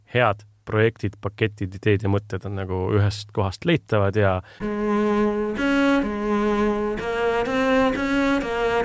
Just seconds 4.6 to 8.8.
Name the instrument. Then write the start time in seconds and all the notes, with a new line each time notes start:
cello
4.61 G#3
5.57 C#4
6.03 G#3
6.99 A#3
7.45 C4
7.95 C#4
8.41 A#3